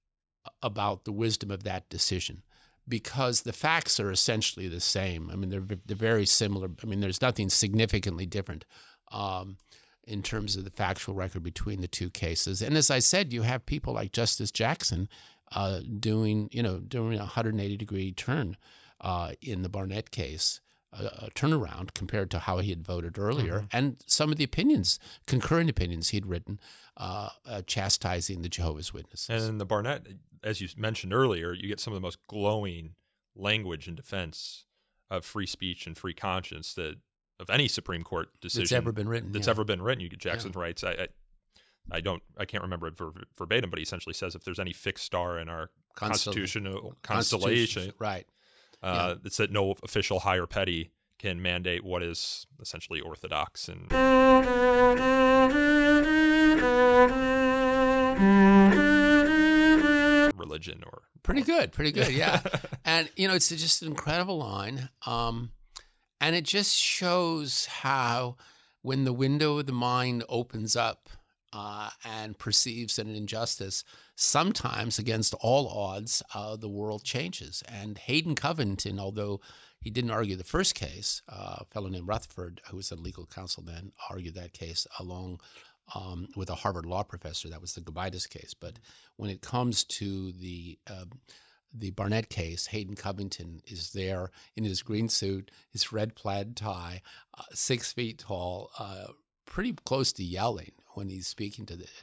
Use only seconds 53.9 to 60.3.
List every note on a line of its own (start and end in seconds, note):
53.92 54.44 C4
54.44 54.97 B3
54.98 55.50 C4
55.50 56.04 D4
56.04 56.57 D#4
56.61 57.09 B3
57.09 58.16 C4
58.17 58.71 G3
58.75 59.26 D4
59.26 59.80 D#4
59.80 60.31 D4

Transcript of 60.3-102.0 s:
religion or Pretty good, pretty good, yeah. and you know, it's just an incredible line, um, and it just shows how when the window of the mind opens up uh, and perceives an injustice, sometimes against all odds, uh, the world changes. And Hayden Covington, although he didn't argue the first case, uh, a fellow named Rutherford, who was a legal counsel then, argued that case along um, with a Harvard law professor. That was the Gobitis case. But when it comes to the um, the Barnette case, Hayden Covington is there in his green suit, his red plaid tie, uh, six feet tall, uh, pretty close to yelling when he's speaking to the